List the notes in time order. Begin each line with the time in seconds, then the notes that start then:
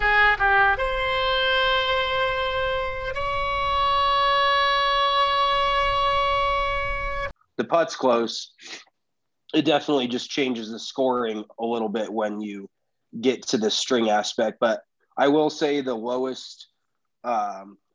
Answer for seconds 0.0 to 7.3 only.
0.00 G#4
0.38 G4
0.77 C5
3.14 C#5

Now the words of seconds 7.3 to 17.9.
the putts close. It definitely just changes the scoring a little bit when you get to the string aspect. But I will say the lowest um,